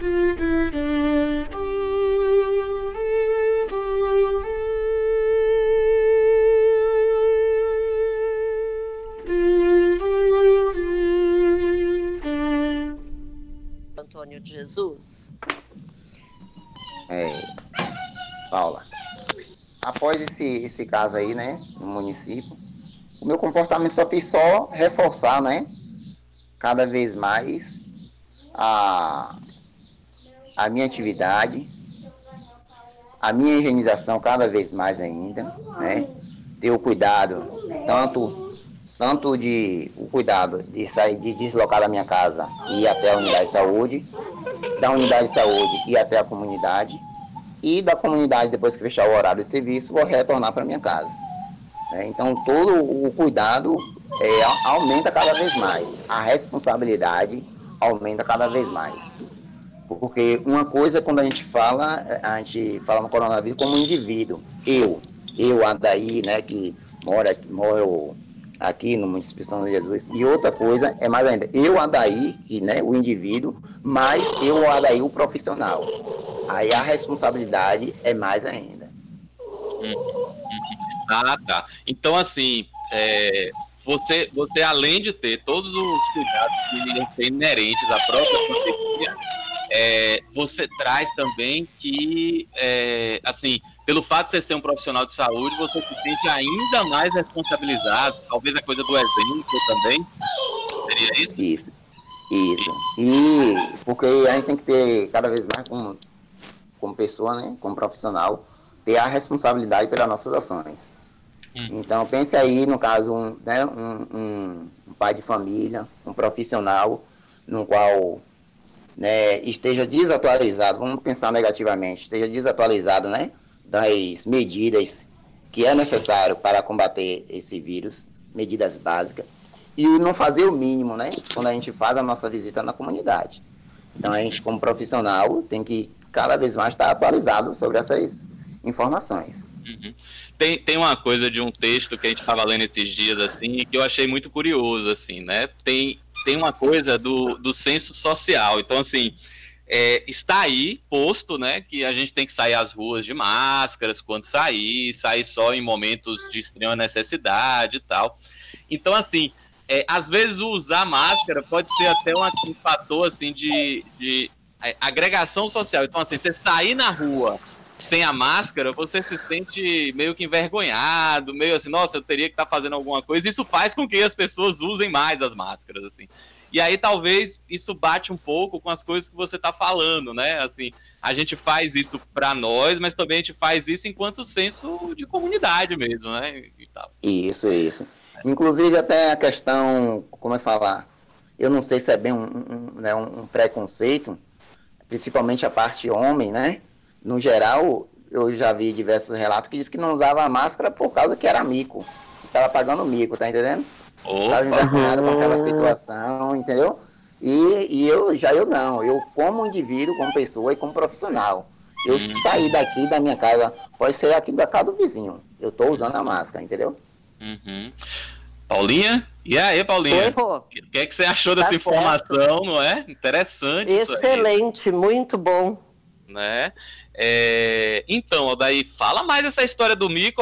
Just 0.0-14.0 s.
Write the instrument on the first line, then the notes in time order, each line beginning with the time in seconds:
viola
0.00 F4
0.38 E4
0.72 D4
1.52 G4
2.94 A4
3.70 G4
4.43 A4
9.27 F4
10.00 G4
10.73 F4
12.23 D4